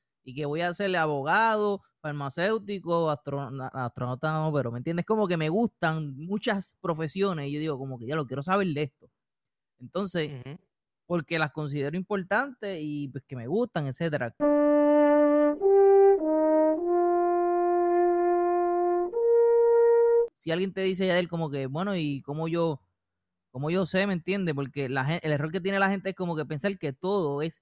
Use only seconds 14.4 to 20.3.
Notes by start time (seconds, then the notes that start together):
14.40 D4
15.60 G4
16.18 D#4
16.76 F4
19.13 A#4